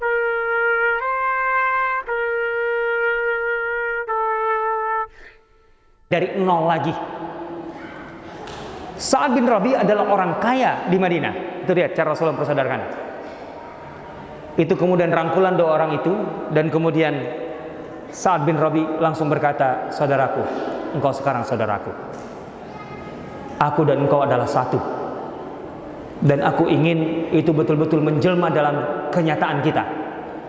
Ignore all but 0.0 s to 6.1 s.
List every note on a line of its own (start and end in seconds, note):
0.00 1.00 A#4
1.00 2.02 C5
2.07 4.07 A#4
4.07 5.08 A4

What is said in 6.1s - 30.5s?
Dari nol lagi. Sa'ad bin Rabi adalah orang kaya di Madinah. Itu dia cara Rasulullah persaudaraan. Itu kemudian rangkulan dua orang itu dan kemudian Sa'ad bin Rabi langsung berkata, "Saudaraku, engkau sekarang saudaraku. Aku dan engkau adalah satu." Dan aku ingin itu betul-betul menjelma dalam kenyataan kita